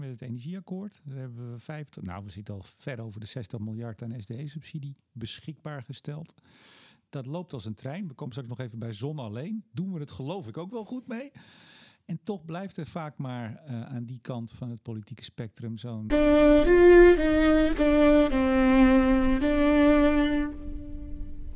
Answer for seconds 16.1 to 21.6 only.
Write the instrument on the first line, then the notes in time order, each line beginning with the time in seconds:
viola
16.10 D4
16.66 F4
17.17 D#4
17.78 D4
18.30 C4
19.40 D4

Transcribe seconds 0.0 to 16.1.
met het energieakkoord. Daar hebben we 50, nou we zitten al ver over de 60 miljard aan SDE-subsidie beschikbaar gesteld dat loopt als een trein. We komen straks nog even bij zon alleen. Doen we het geloof ik ook wel goed mee. En toch blijft er vaak maar uh, aan die kant van het politieke spectrum zo'n